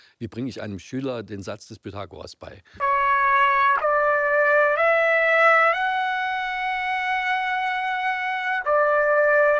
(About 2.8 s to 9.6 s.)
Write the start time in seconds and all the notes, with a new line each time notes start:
2.80 C#5
3.80 D5
4.77 E5
5.73 F#5
8.65 D5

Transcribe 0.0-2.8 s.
wie bringe ich einem Schüler den Satz des Pythagoras bei?